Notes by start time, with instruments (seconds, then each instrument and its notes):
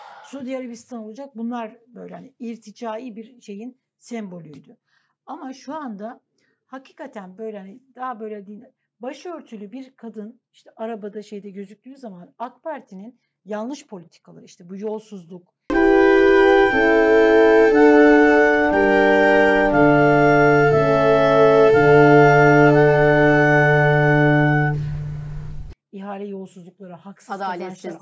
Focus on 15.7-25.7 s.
15.70 tuba E4, horn G4, viola B4, clarinet G5
16.71 tuba C#4, horn E4, viola A4
17.70 tuba D4, horn D4, clarinet F#5
18.71 tuba G3, viola A#4, clarinet G5
19.71 tuba D3, viola A4, clarinet F5
20.71 tuba A3, horn C#4, clarinet E5
21.72 tuba D3, horn D4, clarinet F5
22.73 clarinet F#5